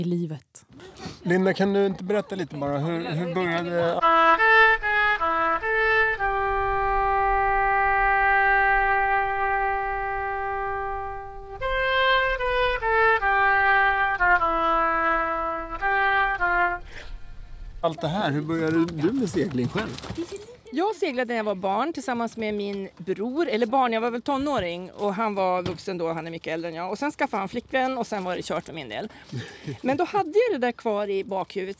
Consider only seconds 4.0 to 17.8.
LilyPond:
\new Staff \with { instrumentName = "oboe" } { \time 4/4 \tempo 4 = 150 e'4 a'4 gis'4 e'4 | a'4. g'2~ g'8~ | g'1~ | g'1~ |
g'2. c''4~ | c''4 b'4 a'4 g'4~ | g'4. f'8 e'2~ | e'4. g'4. f'4 | }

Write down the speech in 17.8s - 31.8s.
allt det här? Hur började du med segling själv? Jag seglade när jag var barn tillsammans med min bror, eller barn, jag var väl tonåring och han var vuxen då, han är mycket äldre än jag. Och sen skaffade han flickvän och sen var det kört för min del. Men då hade jag det där kvar i bakhuvudet